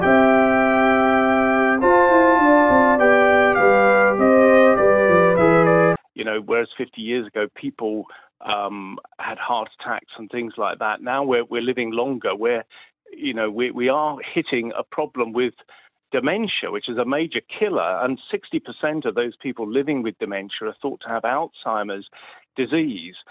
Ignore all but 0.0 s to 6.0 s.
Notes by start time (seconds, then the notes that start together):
0.00 C4 G4 E5 G5
1.80 F4 C5 A5
2.09 E4
2.38 D4 D5
2.69 C4
2.98 B3 G4 G5
3.54 G3 B4 F5
4.18 C4 C5 D#5
4.76 G3 B4 D5
5.08 F3
5.36 E3 G#4 E5
5.65 D5